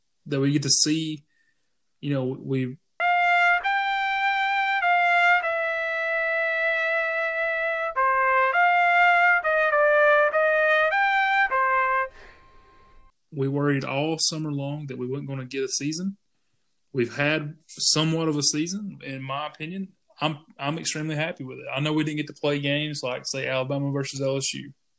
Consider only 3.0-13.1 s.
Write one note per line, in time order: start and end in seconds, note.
3.00 3.59 F5
3.63 4.81 G5
4.81 5.41 F5
5.42 7.94 E5
7.95 8.52 C5
8.52 9.42 F5
9.43 9.71 D#5
9.71 10.30 D5
10.32 10.90 D#5
10.90 11.50 G5
11.50 12.09 C5